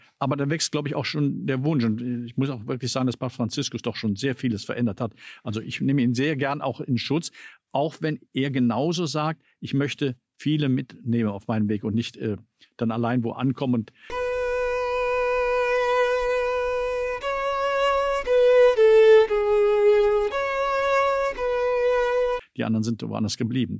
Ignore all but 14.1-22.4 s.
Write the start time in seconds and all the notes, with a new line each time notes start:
14.10 B4
17.21 C#5
18.26 B4
18.76 A4
19.28 G#4
20.31 C#5
21.36 B4